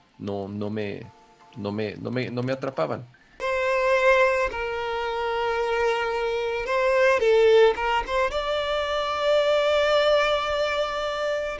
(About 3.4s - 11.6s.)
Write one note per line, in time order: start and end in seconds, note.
3.40 4.49 C5
4.51 6.66 A#4
6.66 7.19 C5
7.19 7.73 A4
7.76 8.03 A#4
8.06 8.30 C5
8.30 11.58 D5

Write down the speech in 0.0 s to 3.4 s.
no, no, me, no, me, no, me, no me atrapaban.